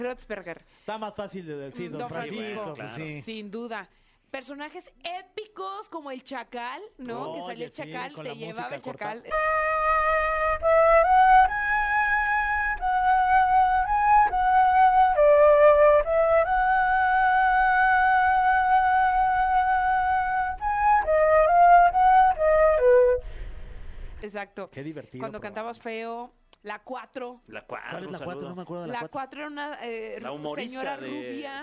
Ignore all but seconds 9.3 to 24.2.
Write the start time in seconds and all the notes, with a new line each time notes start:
9.30 D#5
10.61 E5
11.03 F#5
11.47 G#5
12.79 F#5
13.85 G#5
14.30 F#5
15.15 D5
16.04 E5
16.44 F#5
20.60 G#5
21.04 D#5
21.46 F5
21.90 F#5
22.36 D#5
22.78 B4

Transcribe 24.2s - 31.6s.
exacto. Qué divertido Cuando programa. cantabas feo, la 4. La cuatro, ¿Cuál es la un 4? saludo. No me acuerdo de la La 4. 4 era una eh, La humorista señora de, rubia.